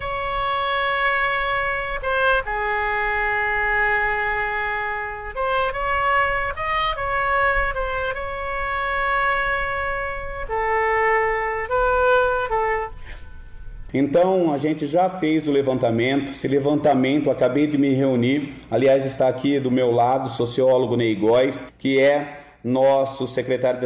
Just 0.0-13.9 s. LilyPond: \new Staff \with { instrumentName = "oboe" } { \time 4/4 \tempo 4 = 149 cis''1~ | cis''4 c''4 gis'2~ | gis'1~ | gis'4~ gis'16 c''4 cis''4.~ cis''16~ |
cis''16 dis''4 cis''2 c''8.~ | c''16 cis''2.~ cis''8.~ | cis''2 a'2~ | a'4 b'2 a'4 | }